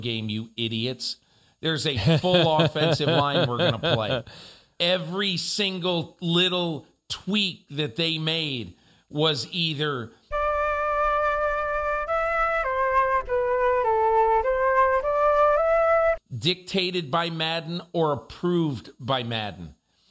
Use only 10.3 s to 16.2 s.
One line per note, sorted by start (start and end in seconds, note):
10.31 12.07 D5
12.07 12.63 E5
12.63 13.22 C5
13.27 13.84 B4
13.84 14.43 A4
14.43 15.01 C5
15.02 15.56 D5
15.56 16.15 E5